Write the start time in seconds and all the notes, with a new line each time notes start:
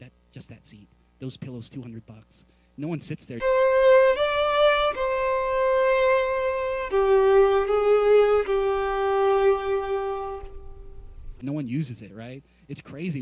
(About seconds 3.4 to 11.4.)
3.40 C5
4.15 D5
4.94 C5
6.90 G4
7.67 G#4
8.45 G4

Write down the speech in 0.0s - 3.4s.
That just that seat. Those pillows, two hundred bucks. No one sits there.